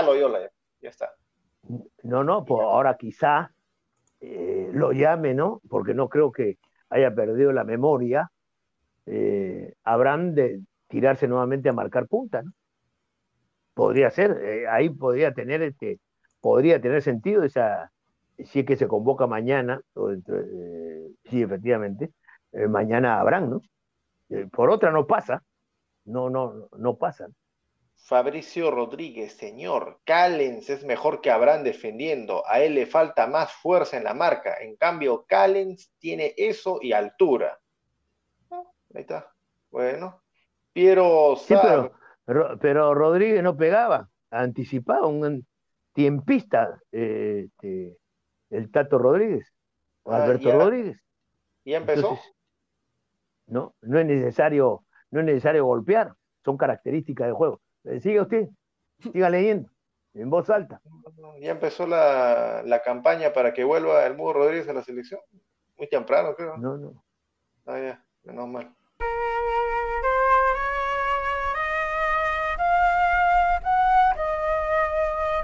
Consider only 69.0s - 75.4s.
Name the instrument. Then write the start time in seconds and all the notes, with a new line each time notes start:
flute
69.00 A#4
70.03 C5
70.54 C#5
71.54 D#5
72.57 F5
73.63 F#5
74.15 D#5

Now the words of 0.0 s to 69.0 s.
Loyola, ya, ya está. No, no, pues ahora quizá eh, lo llame, ¿no? Porque no creo que haya perdido la memoria. Eh, Abraham de tirarse nuevamente a marcar punta, ¿no? Podría ser, eh, ahí podría tener este, podría tener sentido esa, si es que se convoca mañana, o dentro, eh, sí, efectivamente, eh, mañana Abraham, ¿no? Por otra no pasa, no, no, no pasa. Fabricio Rodríguez, señor, Callens es mejor que Abraham defendiendo. A él le falta más fuerza en la marca. En cambio, Callens tiene eso y altura. Ah, Ahí está. Bueno. Piero Sí, Sar, pero, Ro- pero Rodríguez no pegaba, anticipaba un tiempista, eh, este, el Tato Rodríguez, o Ah, Alberto. Rodríguez. ¿ya empezó? Entonces, no, no es necesario, no es necesario golpear, son características del juego. Eh, Siga usted, siga leyendo, en voz alta. ¿Ya empezó la, la campaña para que vuelva el Mudo Rodríguez a la selección? Muy temprano, creo. No, no. Ah, ya, menos mal.